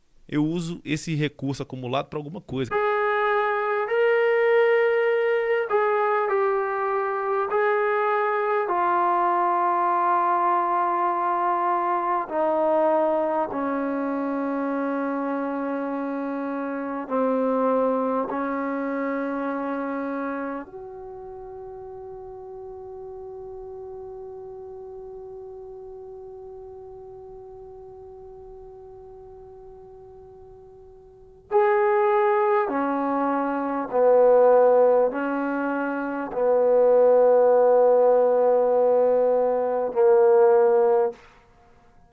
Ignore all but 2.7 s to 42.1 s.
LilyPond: \new Staff \with { instrumentName = "trombone" } { \time 4/4 \tempo 4 = 50 gis'4 ais'4. gis'8 g'4 | gis'4 f'2. | dis'4 cis'2. | c'4 cis'2 fis'4~ |
fis'1~ | fis'1 | gis'4 cis'4 b4 cis'4 | b2. ais4 | }